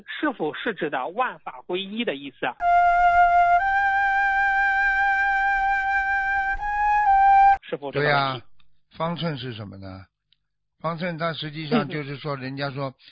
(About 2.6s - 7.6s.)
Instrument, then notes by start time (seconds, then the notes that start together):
flute
2.60 F5
3.58 G5
6.58 G#5
7.05 G5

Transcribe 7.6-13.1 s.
是否，对呀。方寸是什么呢？方寸它实际上就是说，人家说